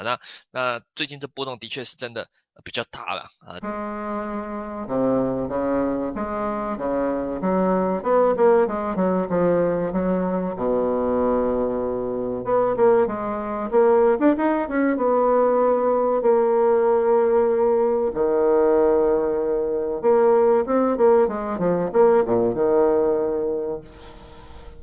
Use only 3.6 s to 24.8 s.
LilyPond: \new Staff \with { instrumentName = "bassoon" } { \time 4/4 \tempo 4 = 95 gis2 c4 cis4 | gis4 cis4 fis4 b8 ais8 | gis8 fis8 f4 fis4 b,4~ | b,2 b8 ais8 gis4 |
ais8. d'16 dis'8 cis'8 b2 | ais2. dis4~ | dis2 ais4 c'8 ais8 | gis8 f8 ais8 ais,8 dis2 | }